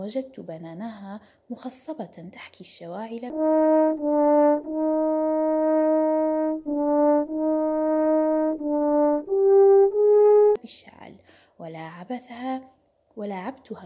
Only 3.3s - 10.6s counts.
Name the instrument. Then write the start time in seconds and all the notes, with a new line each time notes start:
horn
3.30 D#4
3.97 D4
4.64 D#4
6.65 D4
7.26 D#4
8.58 D4
9.27 G4
9.91 G#4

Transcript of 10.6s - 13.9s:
بالشعل ولا عبثها ولعبتها